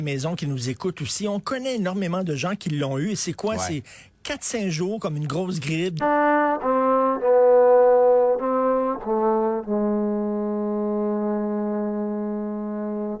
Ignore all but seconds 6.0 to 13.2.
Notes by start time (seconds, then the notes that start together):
6.00 D4
6.62 C4
7.19 B3
8.38 C4
9.04 A3
9.63 G#3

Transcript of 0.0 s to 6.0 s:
maison qui nous écoutent aussi. On connaît énormément de gens qui l'ont eu, et c'est quoi? Ouais. C'est 4-5 jours comme une grosse grippe,